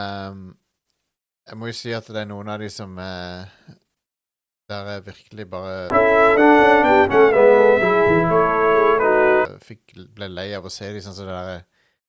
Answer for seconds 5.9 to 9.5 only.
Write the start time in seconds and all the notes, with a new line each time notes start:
5.90 C#4 E4 A4 E5
6.35 D4 F#5
6.60 C#4
6.82 B3 G4 G5
7.08 A3 C#4 A4 F#5
7.31 G#3 B3 B4 E5
7.56 A4
7.78 F#3 E4 G#4
8.06 E3
8.28 A3 A4 C#5
8.73 G#4
8.99 D#4 F#4 B4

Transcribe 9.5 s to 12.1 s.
fikk, ble lei av å se de sånn som det der